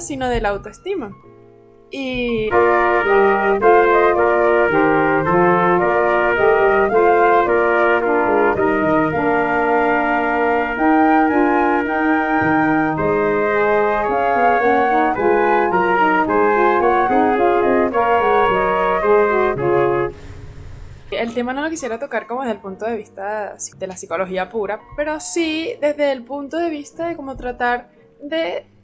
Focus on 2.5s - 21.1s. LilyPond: <<
  \new Staff \with { instrumentName = "flute" } { \time 4/4 \tempo 4 = 109 d''4 dis''4 f''8 dis''8 d''4 | c''2 d''4 dis''4 | f''4 d''4 ais'4 dis''4 | f''2. g''4 |
gis''4 g''2 dis''4~ | dis''4 f''4 fis''4 gis''4 | ais''4 gis''4 fis''4 f''8 dis''8 | f''8 fis''8 dis''2 cis''4 | }
  \new Staff \with { instrumentName = "trumpet" } { \time 4/4 ais'2 c''4 ais'4~ | ais'4 a'4 ais'2 | c''4 ais'4 f'4 ais'4~ | ais'1~ |
ais'2. c''4~ | c''4 cis''2 b'4 | ais'4 c''4 cis''8 gis'4. | cis''2 c''4 gis'4 | }
  \new Staff \with { instrumentName = "saxophone" } { \time 4/4 f'4 g'4 f'2 | g'4 f'2 g'4 | f'2 d'4 dis'4 | d'2. dis'4 |
f'4 dis'2. | gis'2 cis'8 dis'8 f'4~ | f'8 dis'4 f'4 dis'8 f'4 | ais'2 gis'8 fis'8 f'4 | }
  \new Staff \with { instrumentName = "tuba" } { \time 4/4 ais4 g4 a4 ais4 | dis4 f4 ais4 a8 g8 | a4 ais4. gis8 g8 dis8 | ais2. dis'4 |
d'4 dis'4 dis4 gis4~ | gis4 cis'8 b8 ais4 gis4 | fis4 gis4 ais8 c'8 cis'8 c'8 | ais8 gis8 fis4 gis4 cis4 | }
>>